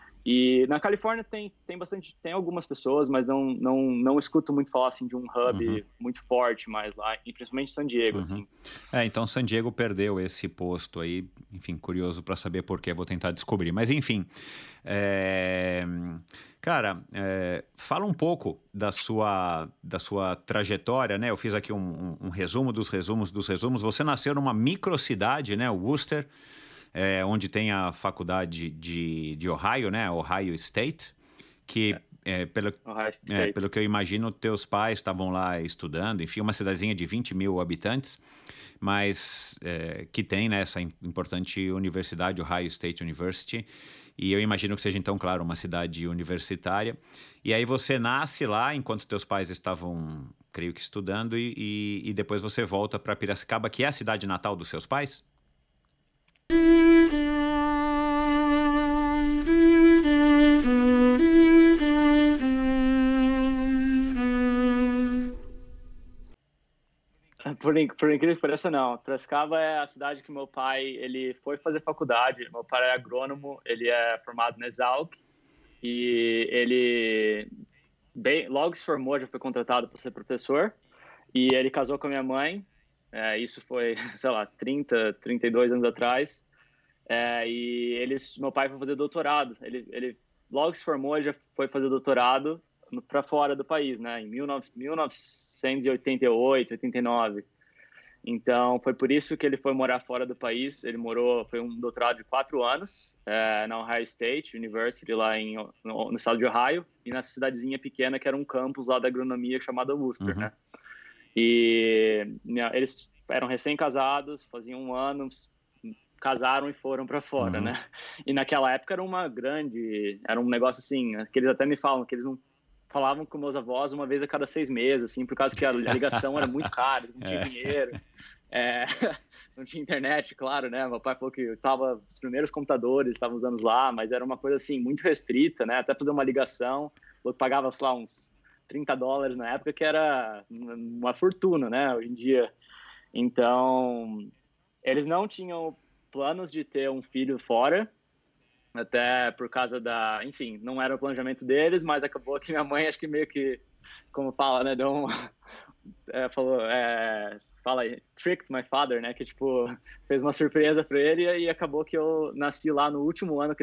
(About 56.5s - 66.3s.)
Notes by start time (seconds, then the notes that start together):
56.50 E4
57.10 D4
59.46 E4
60.03 D4
60.63 B3
61.18 E4
61.79 D4
62.39 C4
64.15 B3